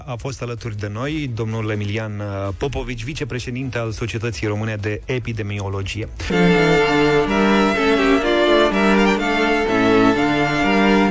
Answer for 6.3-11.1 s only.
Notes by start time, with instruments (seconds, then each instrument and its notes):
6.30 cello F3, viola D4, violin A4 F5
6.56 cello E3
6.79 cello D3
7.26 cello G3, violin A#4 E5
7.75 cello A3, viola C#4, violin A4
7.97 cello A#3, violin G4
8.20 viola D4, violin F4 D5
8.47 cello A3
8.70 cello G3, violin A#4 E5
8.97 violin F5
9.05 violin G5
9.16 cello A3, violin A4 F5
9.68 cello A2, viola C#4, violin E5
10.14 cello D3, viola D4, violin F5
10.63 cello G3, violin A#4